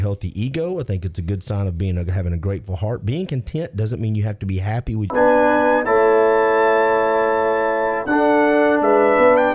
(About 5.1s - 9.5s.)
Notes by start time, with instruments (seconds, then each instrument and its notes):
5.10 tuba B3, trombone D4, horn B4, trumpet G#5
5.85 tuba A3, trombone E4, horn C#5, trumpet A5
8.05 tuba D4, trombone D4, horn A4, trumpet F#5
8.80 tuba G#3, horn B4, trumpet E5
9.18 tuba B3
9.36 trumpet G5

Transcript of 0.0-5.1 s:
healthy ego. I think it's a good sign of being a, having a grateful heart. Being content doesn't mean you have to be happy with